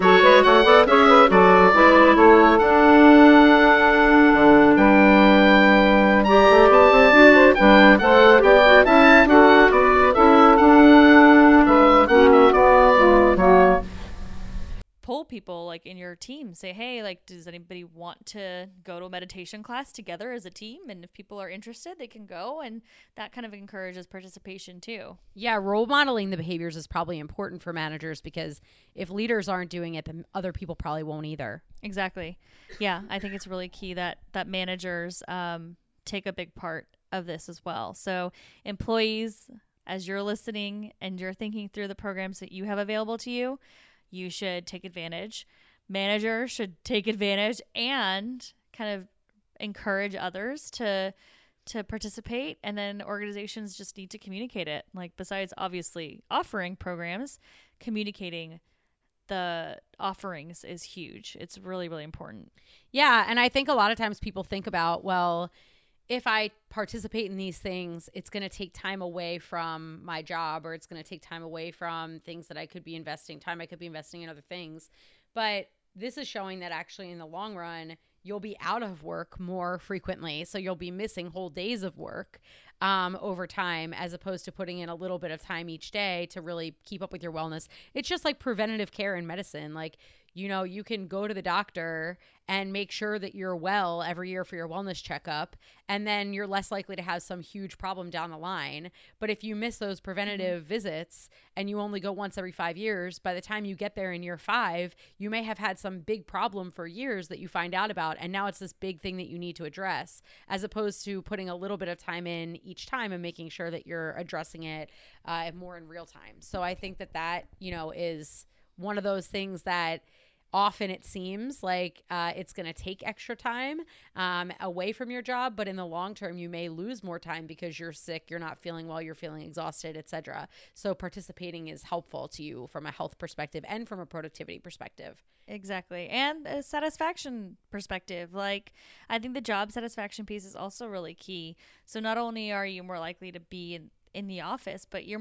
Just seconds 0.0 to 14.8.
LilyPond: <<
  \new Staff \with { instrumentName = "oboe" } { \time 4/4 \tempo 4 = 139 cis''4 fis''4 e''4 d''4~ | d''4 cis''4 fis''2~ | fis''2. g''4~ | g''2~ g''8 ais''4 a''8~ |
a''4. g''4 fis''4 g''8~ | g''8 a''4 fis''4 d''4 e''8~ | e''8 fis''2~ fis''8 e''4 | fis''8 e''8 d''2 cis''4 | }
  \new Staff \with { instrumentName = "saxophone" } { \time 4/4 a'8 b'8 cis''8 d''8 cis''8 b'8 a'4 | b'4 a'2.~ | a'2. b'4~ | b'2~ b'8 d''4.~ |
d''4 c''8 b'4 c''4 d''8~ | d''8 e''4 a'4 b'4 a'8~ | a'2. b'4 | fis'2 f'4 fis'4 | }
  \new Staff \with { instrumentName = "clarinet" } { \time 4/4 fis'4. a'8 gis'4 fis'4 | e'2 d'2~ | d'1~ | d'2~ d'8 g'4.~ |
g'8 fis'4 d'4 a'4 g'8 | fis'8 e'4 fis'2 e'8~ | e'8 d'2.~ d'8 | cis'4 b4 gis4 ais4 | }
  \new Staff \with { instrumentName = "bassoon" } { \time 4/4 fis8 gis8 a8 b8 cis'4 fis4 | gis4 a4 d'2~ | d'2 d4 g4~ | g2. a8 b8 |
c'8 d'4 g4 a4 b8~ | b8 cis'4 d'4 b4 cis'8~ | cis'8 d'2~ d'8 gis4 | ais4 b2 fis4 | }
>>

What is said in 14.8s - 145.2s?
pull people like in your team. Say hey like does anybody want to go to a meditation class together as a team? And if people are interested they can go. And that kind of encourages participation too. Yeah role modeling the behaviors is probably important for managers because if leaders aren't doing it then other people probably won't either. Exactly. Yeah i think it's really key that that managers um, take a big part of this as well. So, employees, as you're listening and you're thinking through the programs that you have available to you, you should take advantage. Managers should take advantage and kind of encourage others to to participate. And then organizations just need to communicate it. Like besides obviously offering programs communicating the offerings is huge. It's really really important. Yeah, and I think a lot of times people think about, well, if I participate in these things, it's going to take time away from my job or it's going to take time away from things that I could be investing, time I could be investing in other things. But this is showing that actually in the long run, you'll be out of work more frequently. So you'll be missing whole days of work um, over time as opposed to putting in a little bit of time each day to really keep up with your wellness. It's just like preventative care in medicine. Like, you know, you can go to the doctor and make sure that you're well every year for your wellness checkup, and then you're less likely to have some huge problem down the line. But if you miss those preventative visits and you only go once every five years, by the time you get there in year five, you may have had some big problem for years that you find out about. And now it's this big thing that you need to address, as opposed to putting a little bit of time in each time and making sure that you're addressing it uh, more in real time. So I think that that, you know, is one of those things that often it seems like uh, it's going to take extra time um, away from your job but in the long term you may lose more time because you're sick you're not feeling well you're feeling exhausted etc so participating is helpful to you from a health perspective and from a productivity perspective Exactly. And a satisfaction perspective. Like, I think the job satisfaction piece is also really key. So, not only are you more likely to be in, in the office, but you're